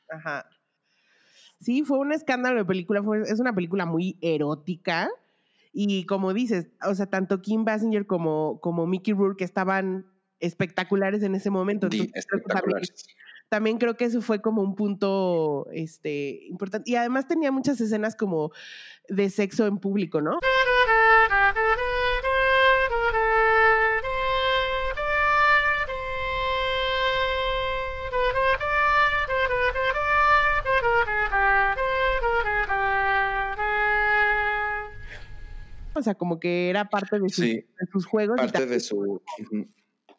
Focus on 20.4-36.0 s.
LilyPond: \new Staff \with { instrumentName = "oboe" } { \time 4/4 \tempo 4 = 132 c''8 b'8 a'4 g'8 a'8 b'4 | c''4. ais'8 a'2 | c''2 d''2 | c''1~ |
c''4 b'8 c''8 d''4. c''8 | b'8 c''8 d''4. c''8 ais'8 gis'8 | g'4 c''4 ais'8 gis'8 g'4~ | g'4 gis'2. | }